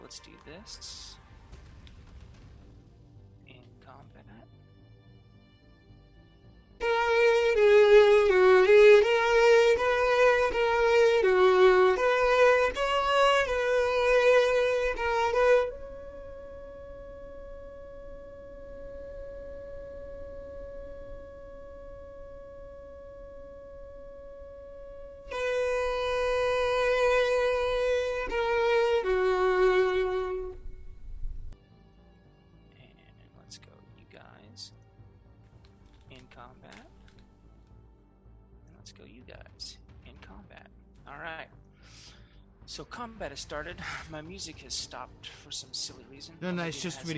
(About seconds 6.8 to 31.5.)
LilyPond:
\new Staff \with { instrumentName = "violin" } { \time 4/4 \tempo 4 = 81 ais'4 gis'4 fis'8 gis'8 ais'4 | b'4 ais'4 fis'4 b'4 | cis''4 b'2 ais'8 b'8 | cis''1~ |
cis''1~ | cis''1~ | cis''4 b'2.~ | b'4 ais'4 fis'2 | }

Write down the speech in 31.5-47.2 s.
guys, in combat, and let's go, you guys, in combat. All right. So combat has started. My music has stopped for some silly reason. No, no, it's just hasn't.